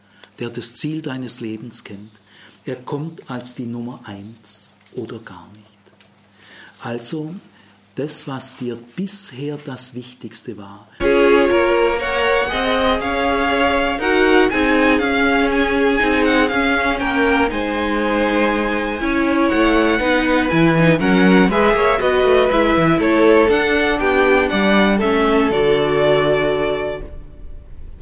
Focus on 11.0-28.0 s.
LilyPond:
<<
  \new Staff \with { instrumentName = "violin" } { \time 4/4 \tempo 4 = 120 cis''2 fis''2 | f''2 fis''4 gis''4 | f''4 gis''4. fis''8 f''4 | g''4 gis''2.~ |
gis''4 fis''2 gis''4 | fis''4 e''4 dis''4 e''4 | cis''4 fis''4 g''4 fis''4 | e''4 d''2. | }
  \new Staff \with { instrumentName = "violin" } { \time 4/4 gis'4 ais'4 cis''4 dis''4 | cis''2 ais'4 gis'4~ | gis'1 | ais'4 c''2. |
cis''2 b'2 | ais'4 b'8 cis''8 b'2 | a'2 g'4 d''4 | a'1 | }
  \new Staff \with { instrumentName = "viola" } { \time 4/4 f'2 ais'4 gis'4~ | gis'2 fis'4 dis'4 | cis'2 dis'4 cis'4~ | cis'4 dis'2. |
e'2 dis'4 e'8 dis'8 | cis'4 gis'4 fis'4 e'4~ | e'4 d'2. | cis'4 fis'2. | }
  \new Staff \with { instrumentName = "cello" } { \time 4/4 cis'4 ais2 c'4 | cis'2 dis'4 c'4 | cis'2 c'4 cis'4 | ais4 gis2. |
cis'4 a4 b4 e4 | fis4 gis8 ais8 b8 a8 gis8 e8 | a4 d'4 b4 g4 | a4 d2. | }
>>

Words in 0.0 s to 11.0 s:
der das Ziel deines Lebens kennt. Er kommt als die Nummer eins oder gar nicht. Also das, was dir bisher das Wichtigste war.